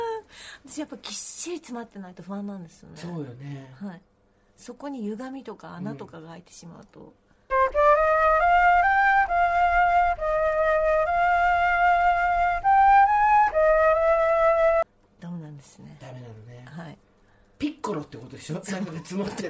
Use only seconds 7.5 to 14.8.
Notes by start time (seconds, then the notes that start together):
7.50 C5
7.74 D5
7.95 D#5
8.40 F5
8.82 G5
9.27 F5
10.17 D#5
11.05 F5
12.63 G5
13.05 G#5
13.52 D#5
13.94 E5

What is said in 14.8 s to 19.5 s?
ダメなんですね。ダメなのね。はい。ピッコロってことでしょ？中で積もってる。